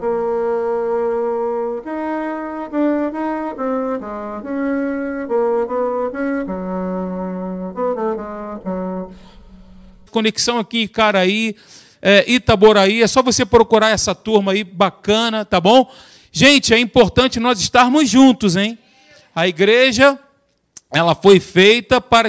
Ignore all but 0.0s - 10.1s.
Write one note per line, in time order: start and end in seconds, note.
0.00 1.82 A#3
1.84 2.70 D#4
2.71 3.12 D4
3.12 3.55 D#4
3.57 4.00 C4
4.00 4.42 G#3
4.42 5.28 C#4
5.28 5.67 A#3
5.67 6.10 B3
6.12 6.45 C#4
6.46 7.74 F#3
7.74 7.95 B3
7.95 8.15 A3
8.15 8.58 G#3
8.64 9.07 F#3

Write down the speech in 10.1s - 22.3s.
conexão aqui em Icaraí é, Itaboraí, é só você procurar essa turma aí bacana, tá bom? Gente, é importante nós estarmos juntos, hein? A igreja, ela foi feita para